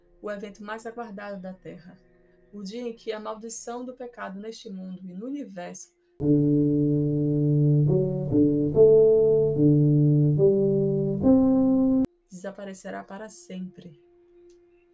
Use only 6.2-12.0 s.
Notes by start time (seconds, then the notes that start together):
6.20 D3
7.88 F#3
8.31 D3
8.74 A3
9.55 D3
10.37 G3
11.23 C4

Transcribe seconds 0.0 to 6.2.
o evento mais aguardado da Terra, o dia em que a maldição do pecado neste mundo e no universo